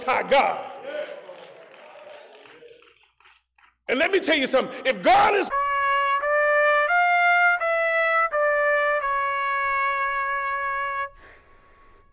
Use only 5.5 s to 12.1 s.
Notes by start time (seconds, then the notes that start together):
5.50 C#5
6.21 D5
6.88 F5
7.59 E5
8.31 D5
9.01 C#5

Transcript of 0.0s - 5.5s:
High God. And let me tell you something if God is